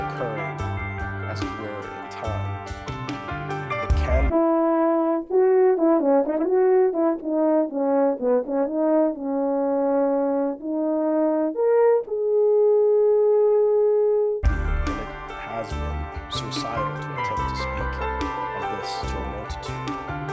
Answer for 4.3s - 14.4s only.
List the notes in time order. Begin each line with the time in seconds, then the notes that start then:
4.30 E4
5.30 F#4
5.77 E4
6.00 C#4
6.26 D#4
6.38 E4
6.44 F#4
6.93 E4
7.22 D#4
7.69 C#4
8.19 B3
8.45 C#4
8.66 D#4
9.14 C#4
10.60 D#4
11.54 A#4
12.07 G#4